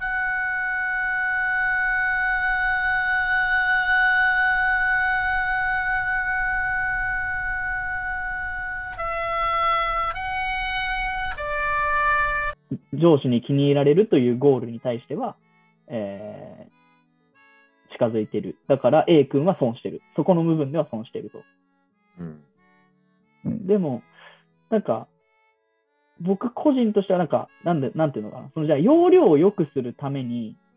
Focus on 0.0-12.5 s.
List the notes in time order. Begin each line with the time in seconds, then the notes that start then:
0.00 F#5
8.97 E5
10.14 F#5
11.37 D5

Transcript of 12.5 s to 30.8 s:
上司に気に入られるというゴールに対しては、えー近づいてる。だから A 君は損してる。そこの部分では損してると。うんうんでも、なんか、僕個人としてはなんか、なんで、なんていうのかな。そのじゃあ、容量を良くするために、